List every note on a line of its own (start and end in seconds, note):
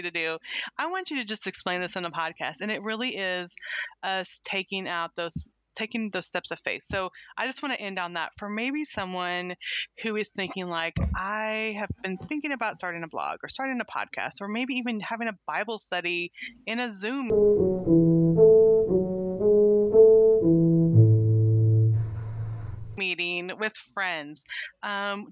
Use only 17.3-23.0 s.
17.30 17.56 G#3
17.58 17.84 F#3
17.86 18.35 E3
18.35 18.87 A3
18.88 19.39 F#3
19.39 19.91 G#3
19.91 20.41 A3
20.41 20.93 E3
20.93 21.96 A2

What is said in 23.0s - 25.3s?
meeting with friends. Um,